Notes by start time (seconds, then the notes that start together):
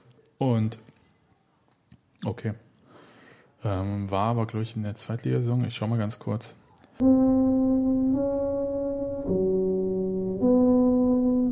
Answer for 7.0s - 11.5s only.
7.00 C4
8.13 C#4
9.27 F#3
10.40 B3